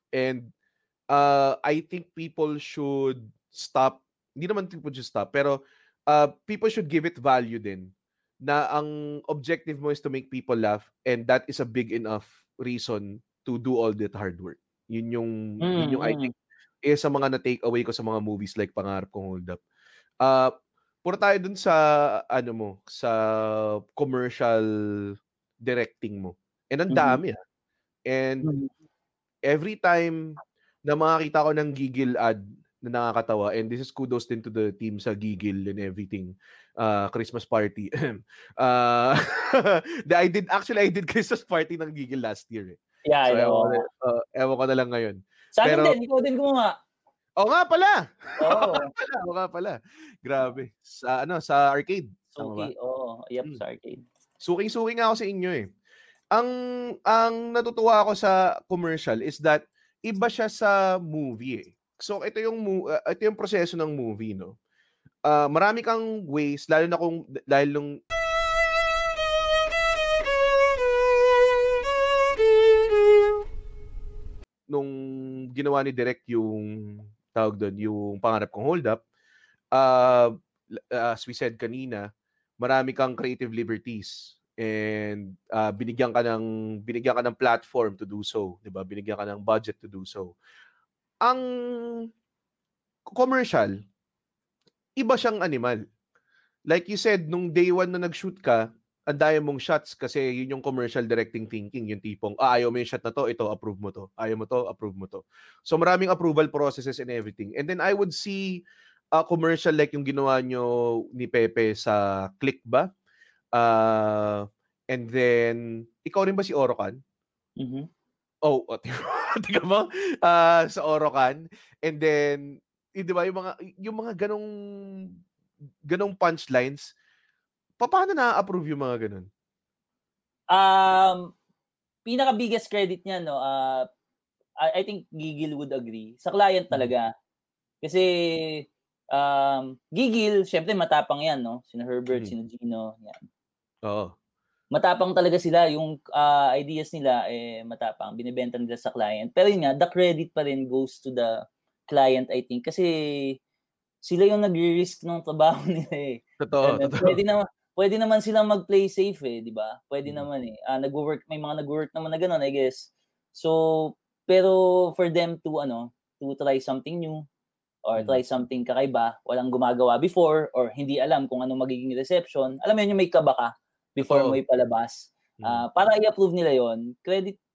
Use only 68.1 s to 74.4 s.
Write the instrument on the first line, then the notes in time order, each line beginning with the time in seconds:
violin
68.10 E5
69.15 D#5
69.71 E5
69.95 D#5
70.24 C#5
70.77 B4
71.83 C#5
72.37 A4
72.89 G#4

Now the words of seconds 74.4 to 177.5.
nung ginawa ni Direk yung tawag doon yung pangarap kong hold up uh, as we said kanina marami kang creative liberties and ah, binigyan ka ng binigyan ka ng platform to do so, 'di ba? Binigyan ka ng budget to do so. Ang commercial iba siyang animal. Like you said, nung day one na nag-shoot ka, ang daya mong shots kasi yun yung commercial directing thinking, yung tipong, ah, ayaw mo yung shot na to, ito, approve mo to. Ayaw mo to, approve mo to. So maraming approval processes and everything. And then I would see a commercial like yung ginawa nyo ni Pepe sa Click ba? Uh, and then, ikaw rin ba si Orokan? Mhm. Oh, oh tingnan mo, ah, sa Orokan. And then, eh, di ba, yung mga, yung mga ganong, ganong punchlines, pa- paano na-approve yung mga ganon? Um, pinaka biggest credit niya no, uh, I, I think Gigil would agree. Sa client talaga. Kasi um, Gigil, syempre matapang 'yan, no. Sino Herbert, Mhm. sino Gino, 'yan. Oo. Matapang talaga sila, yung uh, ideas nila eh matapang, binebenta nila sa client. Pero yun nga, the credit pa rin goes to the client I think kasi sila yung nagre-risk ng trabaho nila eh. Totoo, And totoo. Pwede naman pwede naman silang mag-play safe eh, 'di ba? Pwede Mm. naman eh. Ah, nagwo-work may mga nagwo-work naman na gano'n, I guess. So, pero for them to ano, to try something new or Mm. try something kakaiba, walang gumagawa before or hindi alam kung ano magiging reception. Alam mo yun, yung may kaba ka before Oo. mo ipalabas. Mm. Ah, para i-approve nila yon credit